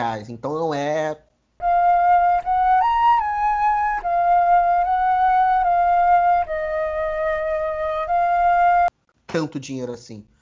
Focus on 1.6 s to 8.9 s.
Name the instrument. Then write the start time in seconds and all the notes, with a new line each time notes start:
flute
1.60 F5
2.44 F#5
2.81 A#5
3.19 G#5
4.03 F5
4.84 F#5
5.63 F5
6.46 D#5
8.07 F5